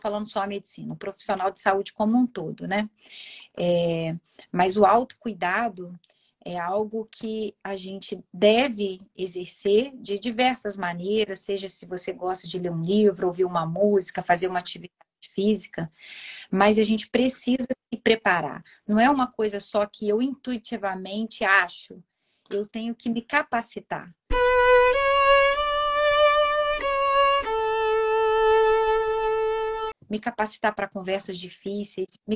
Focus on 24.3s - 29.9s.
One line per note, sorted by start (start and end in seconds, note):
24.32 24.92 B4
24.92 25.54 C#5
25.54 26.79 D5
26.81 27.43 C#5
27.44 29.92 A4